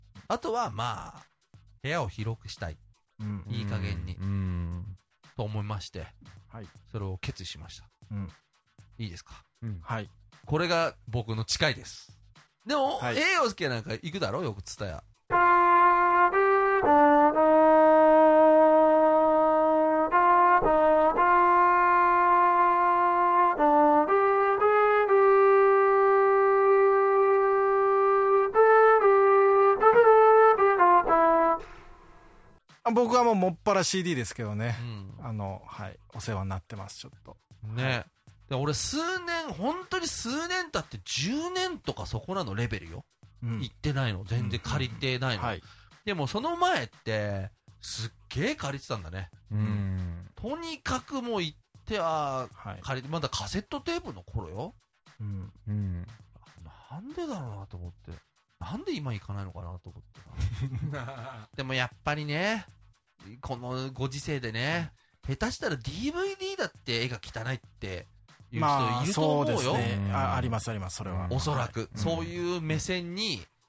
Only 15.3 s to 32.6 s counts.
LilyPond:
\new Staff \with { instrumentName = "trombone" } { \time 4/4 \tempo 4 = 118 f'2 g'4 d'4 | dis'1~ | dis'4. f'4 dis'4 f'8~ | f'1~ |
f'16 d'4 g'4 gis'4 g'8.~ | g'1~ | g'2 a'4 g'4~ | g'8 a'16 ais'16 a'4 g'8 f'8 e'4 | }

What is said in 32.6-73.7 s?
あ僕はもうもっぱら CD ですけどねう。ん。あの、はい。お世話になってます、ちょっと。ね。で俺数年、本当に数年経って10年とかそこらのレベルよ。うん行ってないの。全然借りてないの。はい。でもその前って、すっげえ借りてたんだね。うん。とにかくもう行っては、はい。借りて、まだカセットテープの頃よ。うん。うん。なんでだろうなと思って。なんで今行かないのかなと思って。でもやっぱりね、このご時世でね、下手したら DVD だって絵が汚いって いうまあ、人いるとそう思うよ。ですね。うんああります、あります、それは。おそらく、はいそういう目線に